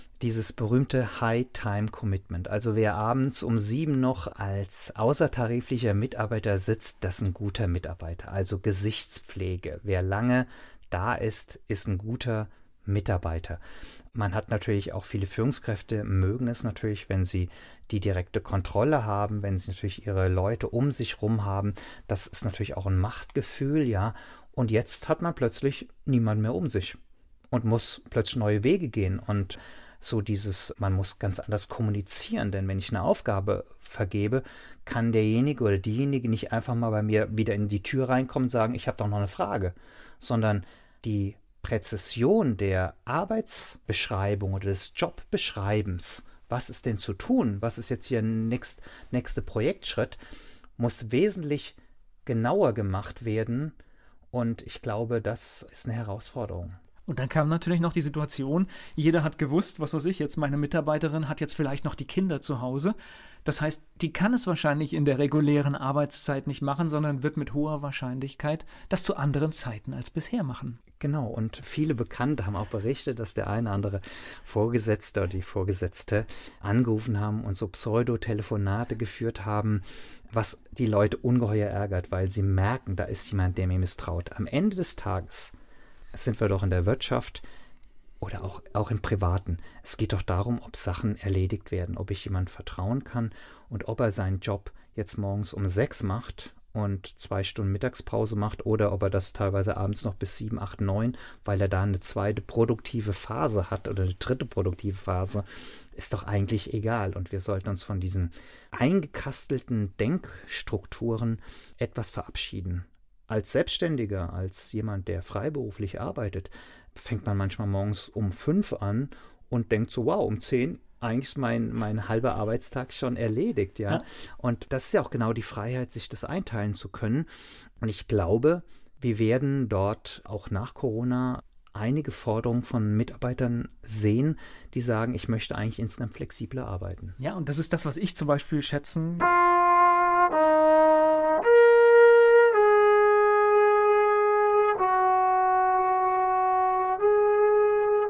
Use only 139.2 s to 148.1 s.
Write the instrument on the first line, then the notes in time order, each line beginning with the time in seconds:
trombone
139.20 F4
140.31 D#4
141.42 A#4
142.53 G#4
144.78 F#4
146.99 G#4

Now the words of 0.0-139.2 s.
dieses berühmte High-Time-Commitment. Also wer abends um sieben noch als außertariflicher Mitarbeiter sitzt, das ist ein guter Mitarbeiter. Also Gesichtspflege. Wer lange da ist, ist ein guter Mitarbeiter. Man hat natürlich auch viele Führungskräfte, mögen es natürlich, wenn sie die direkte Kontrolle haben, wenn sie natürlich ihre Leute um sich rum haben. Das ist natürlich auch ein Machtgefühl, ja. Und jetzt hat man plötzlich niemand mehr um sich und muss plötzlich neue Wege gehen und so dieses, man muss ganz anders kommunizieren, denn wenn ich eine Aufgabe vergebe, kann derjenige oder diejenige nicht einfach mal bei mir wieder in die Tür reinkommen und sagen, ich habe doch noch eine Frage, sondern die Präzision der Arbeitsbeschreibung oder des Jobbeschreibens, was ist denn zu tun, was ist jetzt hier nächst, nächste Projektschritt, muss wesentlich genauer gemacht werden Und ich glaube, das ist eine Herausforderung. Und dann kam natürlich noch die Situation, jeder hat gewusst, was weiß ich, jetzt meine Mitarbeiterin hat jetzt vielleicht noch die Kinder zu Hause. Das heißt, die kann es wahrscheinlich in der regulären Arbeitszeit nicht machen, sondern wird mit hoher Wahrscheinlichkeit das zu anderen Zeiten als bisher machen. Genau, und viele Bekannte haben auch berichtet, dass der eine oder andere Vorgesetzte oder die Vorgesetzte angerufen haben und so Pseudotelefonate geführt haben, was die Leute ungeheuer ärgert, weil sie merken, da ist jemand, der mir misstraut. Am Ende des Tages sind wir doch in der Wirtschaft oder auch, auch im Privaten. Es geht doch darum, ob Sachen erledigt werden, ob ich jemand vertrauen kann und ob er seinen Job jetzt morgens um sechs macht und zwei Stunden Mittagspause macht oder ob er das teilweise abends noch bis sieben, acht, neun, weil er da eine zweite produktive Phase hat oder eine dritte produktive Phase, ist doch eigentlich egal. Und wir sollten uns von diesen eingekastelten Denkstrukturen etwas verabschieden als Selbstständiger, als jemand, der freiberuflich arbeitet, fängt man manchmal morgens um fünf an und denkt so, wow, um zehn eigentlich ist mein, mein halber Arbeitstag schon erledigt, ja? ja. Und das ist ja auch genau die Freiheit, sich das einteilen zu können. Und ich glaube, wir werden dort auch nach Corona einige Forderungen von Mitarbeitern sehen, die sagen, ich möchte eigentlich insgesamt flexibler arbeiten. Ja, und das ist das, was ich zum Beispiel schätzen